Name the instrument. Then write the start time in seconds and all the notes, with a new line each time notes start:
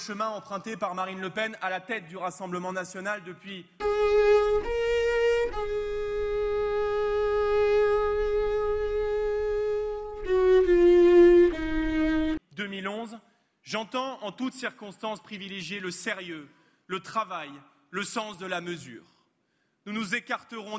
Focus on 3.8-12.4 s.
viola
3.80 G#4
4.64 A#4
5.52 G#4
10.25 F#4
10.65 F4
11.51 D#4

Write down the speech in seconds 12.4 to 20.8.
2011, j'entends en toutes circonstances privilégier le sérieux, le travail, le sens de la mesure. Nous nous écarterons